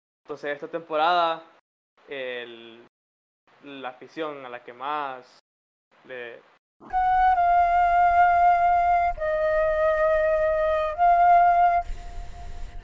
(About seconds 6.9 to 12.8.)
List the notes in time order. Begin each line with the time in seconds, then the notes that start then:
6.90 F#5
7.34 F5
9.17 D#5
10.94 F5